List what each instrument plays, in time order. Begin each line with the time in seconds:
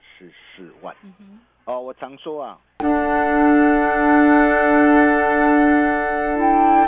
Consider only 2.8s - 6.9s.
2.80 bassoon D4, clarinet D4, oboe A4, flute F#5
6.35 clarinet E4, flute G5